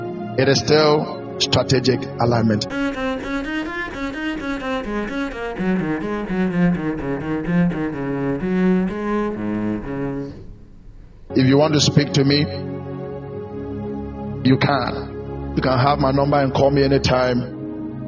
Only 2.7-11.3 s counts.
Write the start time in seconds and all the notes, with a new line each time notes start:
2.70 C#4
2.94 C4
3.23 C#4
3.44 D#4
3.66 F4
3.94 C#4
4.13 D#4
4.40 C#4
4.60 C4
4.84 G#3
5.08 C#4
5.32 A#3
5.58 F#3
5.80 D#3
6.01 G#3
6.29 F#3
6.51 F3
6.75 D#3
7.00 C#3
7.21 D#3
7.47 F3
7.73 D#3
7.93 C#3
8.41 F#3
8.89 G#3
9.35 G#2
9.83 C#3